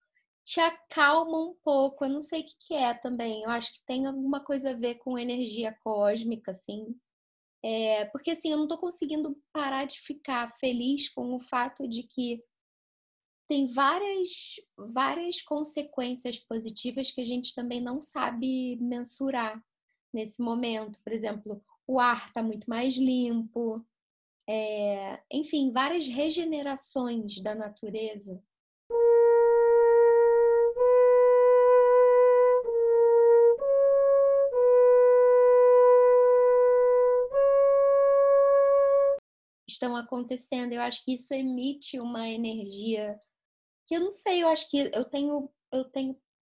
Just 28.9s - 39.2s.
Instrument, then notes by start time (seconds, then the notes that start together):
horn
28.90 A#4
30.76 B4
32.64 A#4
33.58 C#5
34.52 B4
37.30 C#5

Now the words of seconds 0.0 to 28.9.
te acalma um pouco. Eu não sei o que, que é também. Eu acho que tem alguma coisa a ver com energia cósmica, assim. É, porque assim, eu não tô conseguindo parar de ficar feliz com o fato de que tem várias, várias consequências positivas que a gente também não sabe mensurar nesse momento. Por exemplo, o ar está muito mais limpo, é, enfim, várias regenerações da natureza